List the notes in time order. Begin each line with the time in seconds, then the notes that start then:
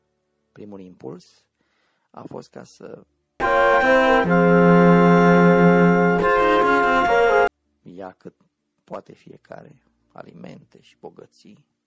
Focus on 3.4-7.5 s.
3.40 A#3 F4 C#5 G5
3.81 C4 E4 C5
4.06 A#4
4.24 F3 C4 G#4 F5
6.20 F4 C5
6.39 D#4
6.62 C#4 F5
6.83 C4
7.05 A#3 A#4 C#5
7.26 G#4 C5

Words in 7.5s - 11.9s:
ia cât poate fiecare alimente și bogății